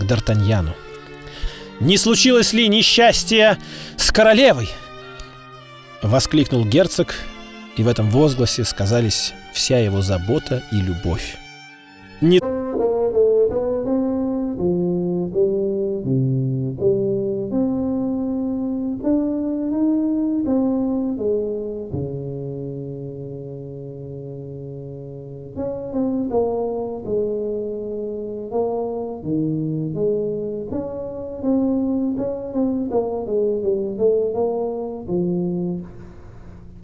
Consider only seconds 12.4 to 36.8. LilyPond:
\new Staff \with { instrumentName = "tuba" } { \time 4/4 \tempo 4 = 82 c'8 ais8 a8 b8 c'4 f4 | g4 c4 g4 c'4~ | c'4 d'4 dis'4 c'4 | gis4 cis2.~ |
cis2 cis'8 c'8 ais4 | gis2 ais4 dis4 | gis4 cis'4 c'4 cis'8 c'8 | ais8 gis8 g8 a8 ais4 f4 | }